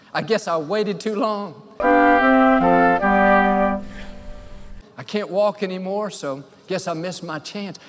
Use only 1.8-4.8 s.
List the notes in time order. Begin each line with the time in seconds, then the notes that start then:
1.80 B3 D4 G4 F5
2.19 C4 E5
2.59 F3 A4 F5
2.98 G3 B3 G4 D5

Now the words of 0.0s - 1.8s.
I guess I waited too long.